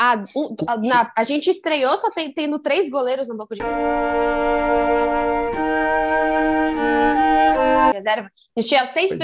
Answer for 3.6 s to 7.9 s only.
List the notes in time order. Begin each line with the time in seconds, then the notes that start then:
3.60 A#3 D4 A#4 F5
5.53 D#4 G5
6.74 A#3 D4 G#5
7.15 D#4 G5
7.54 C4 C5 A5